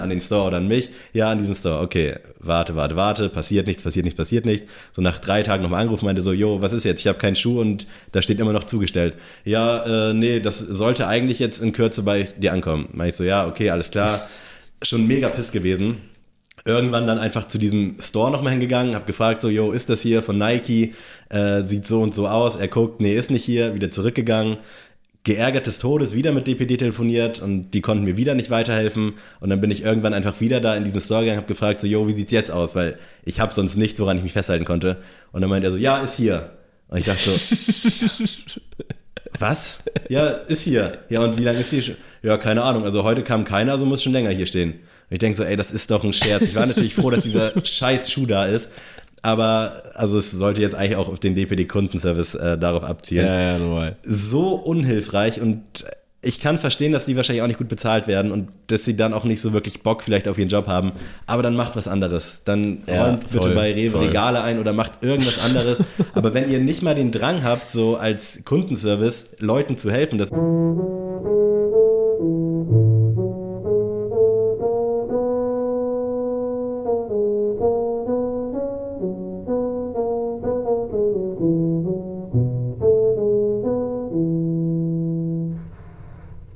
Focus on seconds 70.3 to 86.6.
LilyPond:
\new Staff \with { instrumentName = "tuba" } { \time 4/4 \tempo 4 = 126 e4 fis4 gis4 a4 | e4 a,4 fis4 gis4 | a4 ais4 b2~ | b4.~ b16 ais8 gis4 ais8.~ |
ais16 b4 cis'4 fis4 b8.~ | b16 ais4 b8 ais8 gis8 fis8 e8.~ | e16 fis4 b,4 a8. gis4 | b4 e2. | }